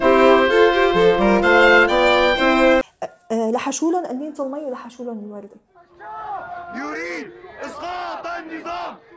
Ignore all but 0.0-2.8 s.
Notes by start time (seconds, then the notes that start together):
0.00 C4 E4 G4 C5
0.45 F4 A4
0.73 G4
0.94 F3 A4
1.18 G3 A#4
1.41 A3 C5 F5
1.87 B3 D5 G5
2.36 C4 E4 C5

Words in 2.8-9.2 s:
لحشوا لهم أنينة المي ولحشوا لهم الوردة يريد إسقاط النظام.